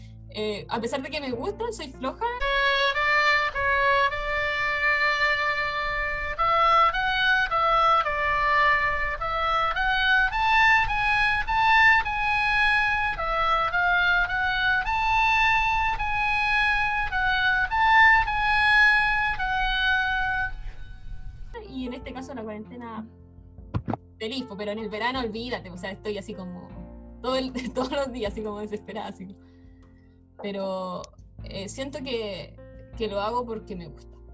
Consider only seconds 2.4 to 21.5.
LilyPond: \new Staff \with { instrumentName = "oboe" } { \time 4/4 \tempo 4 = 106 cis''4 d''4 cis''4 d''4~ | d''2. e''4 | fis''4 e''4 d''2 | e''4 fis''4 a''4 gis''4 |
a''4 gis''2 e''4 | f''4 fis''4 a''2 | gis''2 fis''4 a''4 | gis''2 fis''2 | }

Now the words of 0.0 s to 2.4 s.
eh, a pesar de que me gustan, soy floja